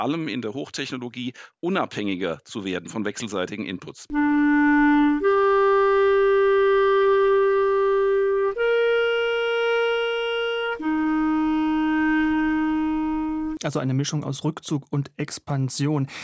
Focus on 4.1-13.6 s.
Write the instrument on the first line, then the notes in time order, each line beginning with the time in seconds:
clarinet
4.10 D4
5.20 G4
8.55 A#4
10.79 D#4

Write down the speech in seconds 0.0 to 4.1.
allem in der Hochtechnologie unabhängiger zu werden von wechselseitigen Inputs.